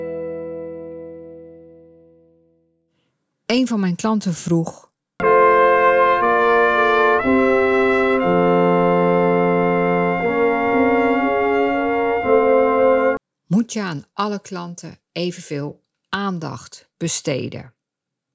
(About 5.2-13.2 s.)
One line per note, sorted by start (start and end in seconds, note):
5.20 6.19 A3
5.20 7.23 F4
5.20 6.21 C5
5.20 6.22 C5
6.19 7.19 A#3
6.19 6.72 A#4
6.19 7.19 D5
6.73 7.23 A4
7.19 8.23 C4
7.19 10.23 C4
7.19 8.22 G4
7.19 8.19 E5
8.19 10.21 F3
8.19 10.19 A4
8.19 13.17 F5
10.19 10.71 A#3
10.19 12.21 C#4
10.19 11.19 A#4
10.73 11.22 C4
11.21 12.22 C#4
11.21 11.71 G#4
11.73 12.23 A#4
12.21 13.17 A3
12.21 13.17 C4
12.21 13.17 C5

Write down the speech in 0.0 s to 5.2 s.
Een van mijn klanten vroeg: